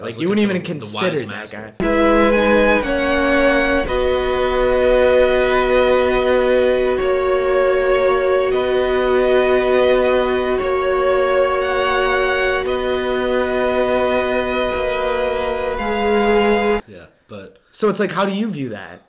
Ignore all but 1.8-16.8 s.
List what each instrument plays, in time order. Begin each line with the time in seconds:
1.80 cello G#3, viola E4, violin B4 E5
2.31 viola D#4, violin G#5
2.81 cello A#3, viola C#4, violin C#5 F#5
3.87 cello B3, viola F#4, violin B4 D#5
6.97 cello A#3, violin C#5
8.51 cello B3, violin B4 D#5
10.57 cello A#3, violin C#5
11.61 violin F#5
12.64 cello B3, violin B4 D#5
14.74 cello A#3
15.77 cello G#3, viola G#4, violin F5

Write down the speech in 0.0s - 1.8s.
Like you wouldn't even the- consider that guy.